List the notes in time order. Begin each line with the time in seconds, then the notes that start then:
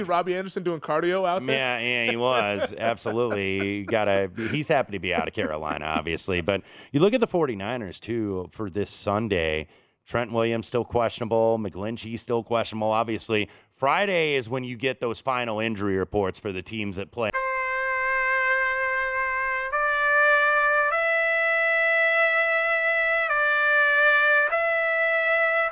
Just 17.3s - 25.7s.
17.33 C5
19.71 D5
20.91 E5
23.28 D5
24.51 E5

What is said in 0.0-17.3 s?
see Robbie Anderson doing cardio out there? Yeah, yeah, he was. Absolutely. Gotta he's happy to be out of Carolina, obviously. But you look at the 49ers too for this Sunday. Trent Williams still questionable, McGlinchey still questionable. Obviously, Friday is when you get those final injury reports for the teams that play